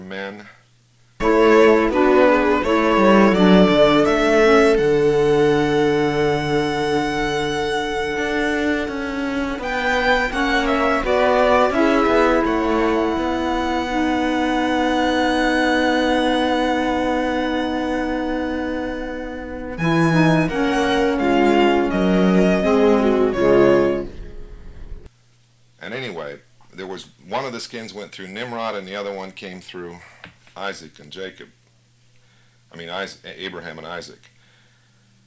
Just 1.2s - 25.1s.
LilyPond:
<<
  \new Staff \with { instrumentName = "violin" } { \time 4/4 \tempo 4 = 84 cis''4 b'4 cis''4 d''4 | e''4 fis''2.~ | fis''2.~ fis''8. g''16~ | g''8. fis''8 e''8 d''4 e''4 fis''16~ |
fis''1~ | fis''1~ | fis''2 gis''4 fis''4 | f''4 dis''2 cis''4 | }
  \new Staff \with { instrumentName = "viola" } { \time 4/4 a'4 fis'8 gis'8 a'2~ | a'1~ | a'2.~ a'8. b'16~ | b'8. cis''4 b'8 d''8 gis'4 cis''16~ |
cis''8. b'2.~ b'16~ | b'1~ | b'2. ais'4 | f'4 ais'4 gis'8 fis'8 f'4 | }
  \new Staff \with { instrumentName = "saxophone" } { \time 4/4 e'4 d'4 e'4 d'4~ | d'8 cis'8 d'2.~ | d'1~ | d'8. cis'4 fis'4 e'4~ e'16~ |
e'4.~ e'16 dis'2~ dis'16~ | dis'1~ | dis'2 e'8 dis'8 cis'4~ | cis'2 c'4 gis4 | }
  \new Staff \with { instrumentName = "cello" } { \time 4/4 a4 b4 a8 g8 fis8 d8 | a4 d2.~ | d4.~ d16 d'4 cis'4 b16~ | b8. ais4 b4 cis'8 b8 a16~ |
a8. b2.~ b16~ | b1~ | b2 e4 ais4 | gis4 fis4 gis4 cis4 | }
>>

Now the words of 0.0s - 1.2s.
men.